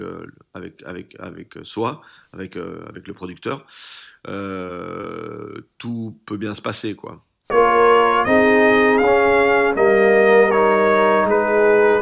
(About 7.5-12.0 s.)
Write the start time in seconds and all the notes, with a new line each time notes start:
7.50 A#3 F4 A#4 C#5
8.24 C4 D#4 G#4 D#5
8.98 C#4 F5
9.05 C#4
9.74 G3 A#3 A#4 D#5
10.51 D#4 C#5
11.24 G#3 G#4 B4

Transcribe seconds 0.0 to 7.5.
euh, avec avec avec soi, avec euh, avec le producteur, euh, tout peut bien se passer quoi.